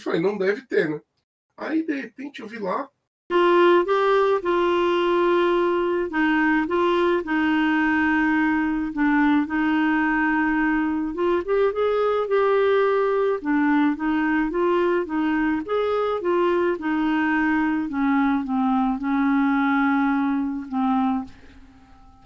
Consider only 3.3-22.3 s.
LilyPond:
\new Staff \with { instrumentName = "clarinet" } { \time 4/4 \tempo 4 = 107 f'4 g'4 f'2~ | f'4 dis'4 f'4 dis'4~ | dis'2 d'4 dis'4~ | dis'2 f'8 g'8 gis'4 |
g'2 d'4 dis'4 | f'4 dis'4 gis'4 f'4 | dis'2 cis'4 c'4 | cis'2. c'4 | }